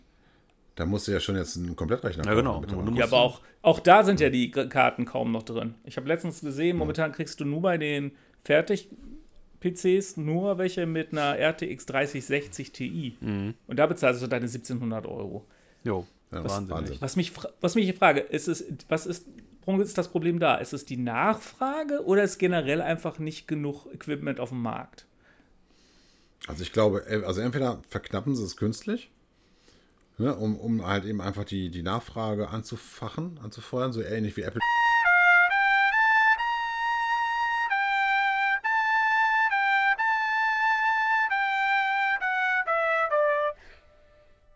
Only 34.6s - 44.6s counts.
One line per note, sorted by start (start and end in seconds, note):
34.60 35.04 A#5
35.04 35.49 F5
35.50 35.91 G5
35.91 36.36 A5
36.37 37.69 A#5
37.69 38.59 G5
38.63 39.50 A5
39.50 39.95 G5
39.97 41.29 A5
41.29 42.19 G5
42.20 42.65 F#5
42.66 43.10 E5
43.10 43.55 D5